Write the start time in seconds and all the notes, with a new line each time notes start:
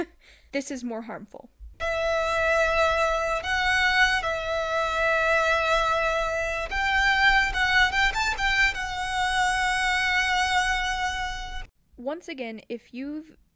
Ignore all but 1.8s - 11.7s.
1.80 E5
3.43 F#5
4.22 E5
6.70 G5
7.53 F#5
7.91 G5
8.14 A5
8.37 G5
8.74 F#5